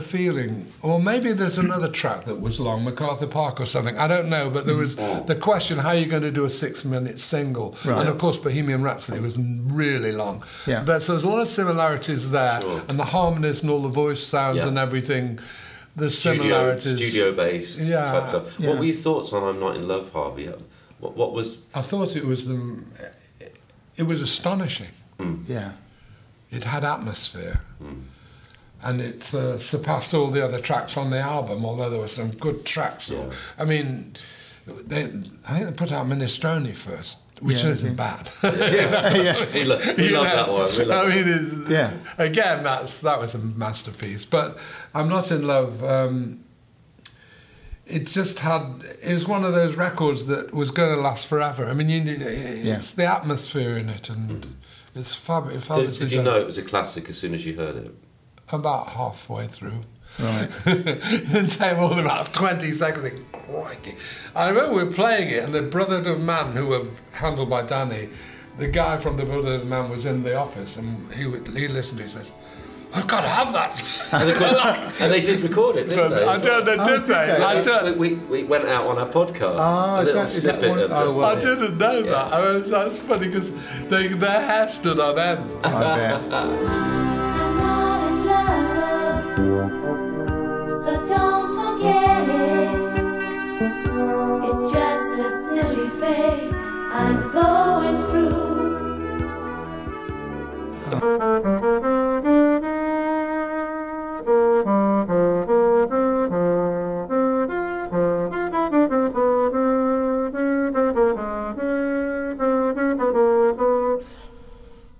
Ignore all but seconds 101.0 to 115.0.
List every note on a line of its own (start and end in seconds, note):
101.00 101.18 A#3
101.18 101.39 A3
101.43 101.60 G3
101.60 101.81 A#3
101.81 102.21 C4
102.22 102.61 D4
102.61 104.23 D#4
104.25 104.64 A#3
104.64 105.05 G3
105.07 105.46 F3
105.46 105.87 A#3
105.89 106.29 C4
106.29 107.08 F3
107.08 107.48 C4
107.48 107.88 F4
107.91 108.30 F3
108.30 108.50 F4
108.51 108.70 E4
108.70 108.89 D4
108.89 109.09 C4
109.13 109.51 B3
109.51 110.31 C4
110.31 110.72 C#4
110.73 110.94 C4
110.94 111.14 A#3
111.15 111.55 G#3
111.55 112.36 C#4
112.38 112.75 C4
112.75 112.95 C#4
112.98 113.13 B3
113.13 113.53 A#3
113.57 113.97 B3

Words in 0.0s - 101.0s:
feeling, or maybe there's another track that was long, MacArthur Park or something. I don't know, but there was the question: How are you going to do a six-minute single? Right. And of course, Bohemian Rhapsody was really long. Yeah. But so there's a lot of similarities there, Sure. and the harmonies and all the voice sounds Yeah. and everything. The Studio, similarities. studio based Yeah, type stuff. yeah. What were your thoughts on "I'm Not in Love," Harvey? What, what was? I thought it was the. It was astonishing. yeah, It had atmosphere. And it uh, surpassed all the other tracks on the album, although there were some good tracks. Yeah. I mean, they, I think they put out Minestrone first, which Yeah, isn't yeah. bad. yeah, We, lo- we You love know, that one. We love I mean, it's, Yeah. again, that's that was a masterpiece. But I'm not in love. Um, it just had. It was one of those records that was going to last forever. I mean, you, it's the atmosphere in it, and it's fab. It's one. Did, did you know it was a classic as soon as you heard it? About halfway through. Right. it take more than about 20 seconds. Think, crikey. I remember we were playing it, and the Brotherhood of Man, who were handled by Danny, the guy from the Brotherhood of Man was in the office, and he would, he listened. He says, "I've got to have that." And, of course, and they did record it, didn't But they? I don't know, Oh, did did they? they? I, don't, we, we, we went out on our podcast. Ah, a little that- is that snippet one- of oh, well. I didn't know that. I mean, that's funny because they, their hair stood on end. It's just a silly phase I'm going through. And